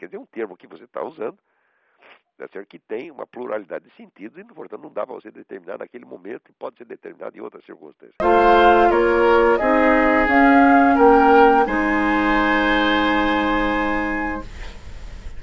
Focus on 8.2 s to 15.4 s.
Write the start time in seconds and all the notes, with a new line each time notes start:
8.20 A3 F4 C5 F5
8.90 A#3 A#4 C#5
9.56 C4 D#4 G#4 D#5
10.27 C#4 F5
10.95 A#3 A#4 G5
11.65 G#3 D#4 C5 G#5